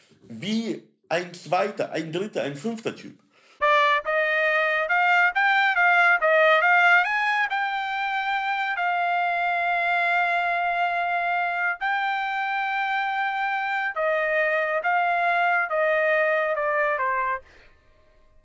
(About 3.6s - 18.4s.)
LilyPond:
\new Staff \with { instrumentName = "trumpet" } { \time 4/4 \tempo 4 = 139 d''4 dis''2 f''4 | g''4 f''4 dis''4 f''4 | gis''4 g''2. | f''1~ |
f''2. g''4~ | g''1 | dis''2 f''2 | dis''2 d''4 c''4 | }